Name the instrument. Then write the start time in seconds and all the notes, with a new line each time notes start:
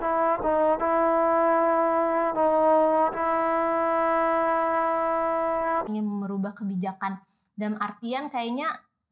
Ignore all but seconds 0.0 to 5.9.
trombone
0.00 E4
0.43 D#4
0.79 E4
2.34 D#4
3.12 E4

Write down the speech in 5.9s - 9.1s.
ingin merubah kebijakan. Dan artian kayaknya